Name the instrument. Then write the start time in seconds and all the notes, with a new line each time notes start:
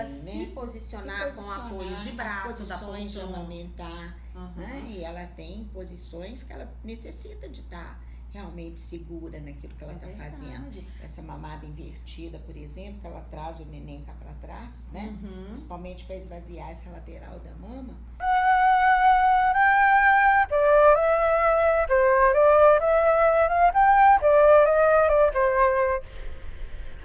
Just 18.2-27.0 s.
flute
18.20 F#5
19.53 G5
20.50 D5
20.94 E5
21.89 C5
22.33 D5
22.79 E5
23.48 F5
23.74 G5
24.21 D5
24.65 D#5
25.08 D5
25.33 C5